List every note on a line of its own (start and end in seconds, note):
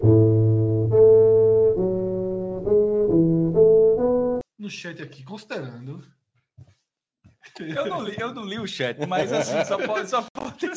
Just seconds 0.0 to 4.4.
0.02 0.90 A2
0.90 1.76 A3
1.76 2.64 F#3
2.65 3.09 G#3
3.09 3.53 E3
3.54 3.97 A3
3.97 4.41 B3